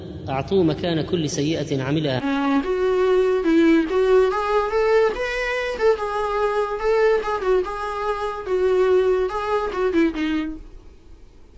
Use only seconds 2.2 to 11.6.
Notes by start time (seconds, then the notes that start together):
2.20 C#4
2.63 F#4
3.43 E4
3.89 F#4
4.31 G#4
4.71 A4
5.14 B4
5.78 A4
5.97 G#4
6.79 A4
7.23 G#4
7.42 F#4
7.64 G#4
8.46 F#4
9.29 G#4
9.72 F#4
9.92 E4
10.14 D#4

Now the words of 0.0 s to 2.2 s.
أعطوه مكان كل سيئة عملها